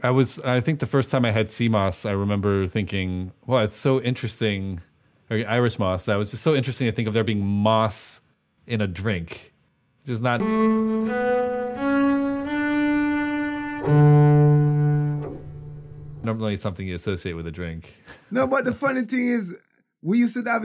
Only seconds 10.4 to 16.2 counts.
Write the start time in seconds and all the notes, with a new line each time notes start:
10.40 A3
11.07 B3
11.76 C#4
12.45 D4
13.86 D3